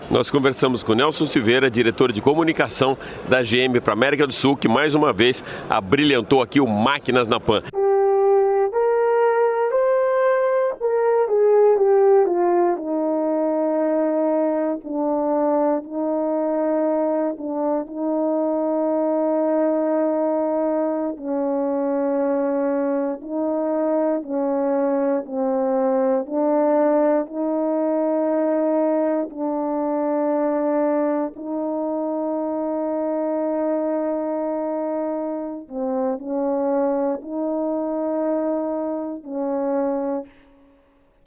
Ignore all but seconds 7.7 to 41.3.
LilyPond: \new Staff \with { instrumentName = "horn" } { \time 4/4 \tempo 4 = 59 g'4 ais'4 c''4 ais'8 gis'8 | g'8 f'8 dis'2 d'4 | dis'4. d'8 dis'2~ | dis'4~ dis'16 cis'2 dis'8.~ |
dis'16 cis'4 c'4 d'4 dis'8.~ | dis'4~ dis'16 d'2 dis'8.~ | dis'2.~ dis'8 c'8 | cis'4 dis'2 cis'4 | }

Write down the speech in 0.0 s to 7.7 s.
Nós conversamos com Nelson Silveira, diretor de comunicação da GM para América do Sul, que mais uma vez abrilhantou aqui o Máquinas na Pan.